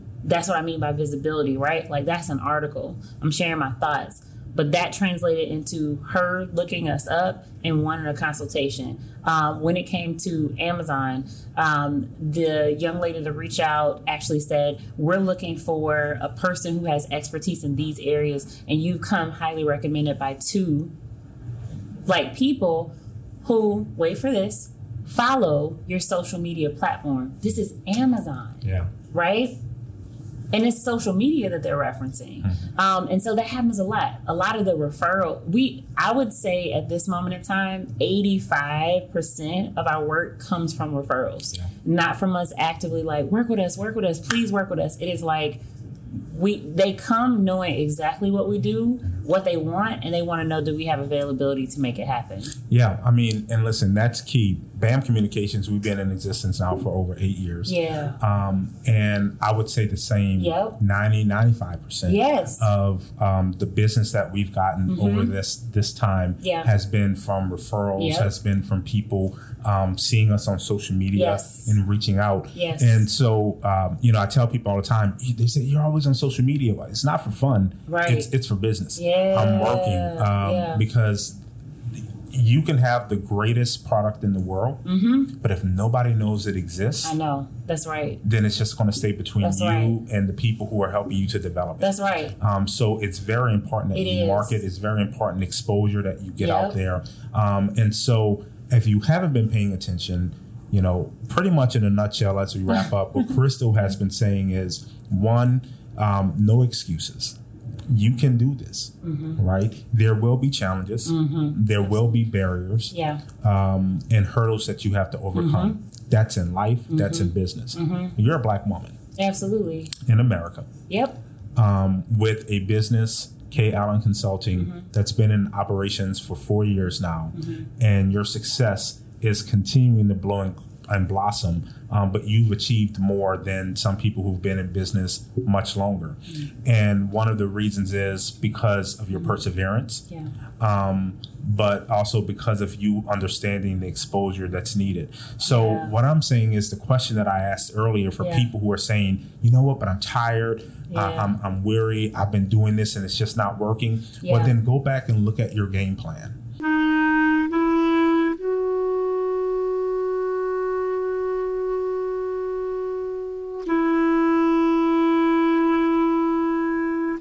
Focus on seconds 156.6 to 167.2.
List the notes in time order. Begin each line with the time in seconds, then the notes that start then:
156.60 D#4
157.49 E4
158.35 F#4
163.66 E4